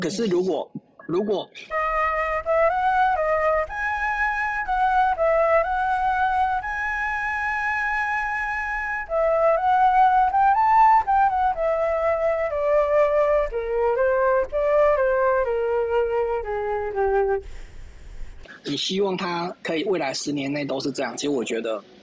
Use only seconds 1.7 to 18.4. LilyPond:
\new Staff \with { instrumentName = "flute" } { \time 4/4 \tempo 4 = 122 dis''4. e''8 fis''4 dis''4 | gis''2 fis''4 e''4 | fis''2 gis''2~ | gis''2. e''4 |
fis''4. g''8 a''4 g''8 fis''8 | e''2 d''2 | ais'4 c''4 d''4 c''4 | ais'2 gis'4 g'4 | }